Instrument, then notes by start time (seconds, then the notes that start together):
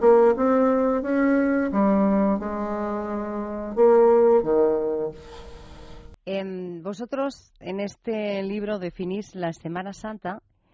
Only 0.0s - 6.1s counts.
bassoon
0.00 A#3
0.36 C4
1.02 C#4
1.72 G3
2.39 G#3
3.75 A#3
4.42 D#3